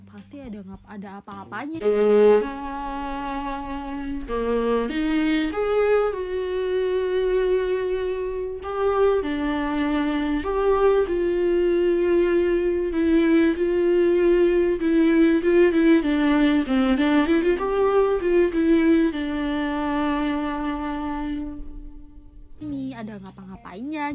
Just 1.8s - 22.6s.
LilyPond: \new Staff \with { instrumentName = "viola" } { \time 4/4 \tempo 4 = 97 gis4 cis'2. | ais4 dis'4 gis'4 fis'4~ | fis'2. g'4 | d'2 g'4 f'4~ |
f'2 e'4 f'4~ | f'4 e'4 f'8 e'8 d'4 | c'8 d'8 e'16 f'16 g'4 f'8 e'4 | d'1 | }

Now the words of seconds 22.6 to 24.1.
nih ada ngapa-ngapainnya